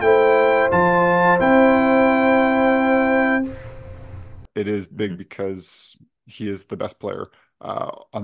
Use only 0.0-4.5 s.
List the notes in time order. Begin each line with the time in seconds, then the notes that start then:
0.00 A3 E4 C5 G5
0.71 F3 F4 A5
1.38 C4 E4 G5